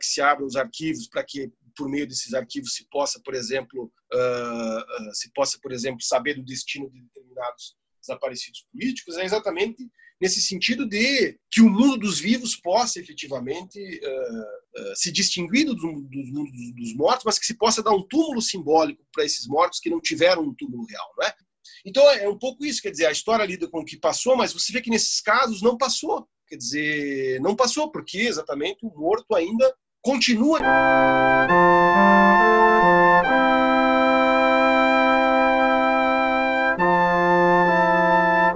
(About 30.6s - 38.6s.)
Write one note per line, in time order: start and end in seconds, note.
30.60 31.48 C3
30.60 31.47 E4
30.60 38.54 C5
30.60 31.47 G5
31.47 31.92 F3
31.47 33.24 F4
31.47 33.23 A5
31.93 32.37 G3
32.38 32.81 A3
32.81 33.25 F3
33.23 36.77 C4
33.23 36.79 E4
33.23 36.76 G5
36.77 38.53 F3
36.77 37.66 F4
36.77 38.54 A5
37.66 38.54 E4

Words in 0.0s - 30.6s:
que se abram os arquivos, para que por meio desses arquivos se possa, por exemplo, uh, uh, se possa, por exemplo, saber do destino de determinados desaparecidos políticos, é exatamente nesse sentido de que o mundo dos vivos possa efetivamente uh, se distinguir do, do mundo dos mortos, mas que se possa dar um túmulo simbólico para esses mortos que não tiveram um túmulo real, não é? Então é um pouco isso, quer dizer, a história lida com o que passou, mas você vê que nesses casos não passou. Quer dizer, não passou, porque exatamente o morto ainda continua,